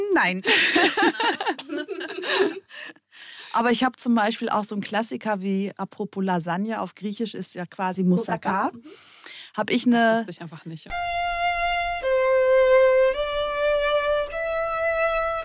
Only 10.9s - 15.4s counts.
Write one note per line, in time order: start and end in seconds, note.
10.90 12.02 F5
12.02 13.14 C5
13.14 14.27 D5
14.31 15.44 E5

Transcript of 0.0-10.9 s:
Nein. Aber ich habe zum Beispiel auch so einen Klassiker wie apropos Lasagne auf Griechisch ist ja quasi Moussaka. Moussaka. Habe ich Das eine, wusste ich einfach nicht.